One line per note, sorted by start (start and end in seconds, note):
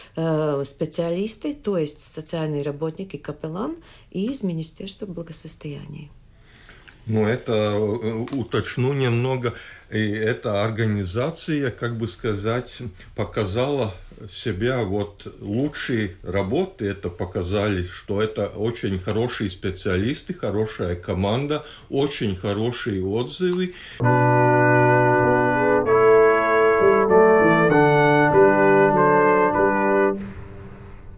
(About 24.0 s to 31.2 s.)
24.00 25.22 B2
24.00 25.86 D4
24.00 25.85 B4
24.07 25.54 F#4
25.23 25.84 B3
25.54 25.85 G#4
25.84 26.76 A3
25.84 27.08 E4
25.84 28.31 A4
25.84 27.07 C#5
26.80 27.08 G3
27.08 27.39 F#3
27.08 27.70 A3
27.08 27.70 D5
27.40 27.68 E3
27.68 28.29 D3
27.68 30.17 D4
27.68 28.31 F#5
28.31 28.91 G3
28.31 28.92 G4
28.31 28.94 B4
28.91 29.52 F#3
28.91 29.53 A4
28.91 29.53 C5
29.53 30.18 G3
29.53 30.16 G4
29.53 30.14 B4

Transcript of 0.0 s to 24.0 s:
э, специалисты, то есть социальный работник и капеллан из Министерства благосостояния. Ну, это э, уточну немного. И эта организация, как бы сказать, показала себя вот лучшие работы. Это показали, что это очень хорошие специалисты, хорошая команда, очень хорошие отзывы.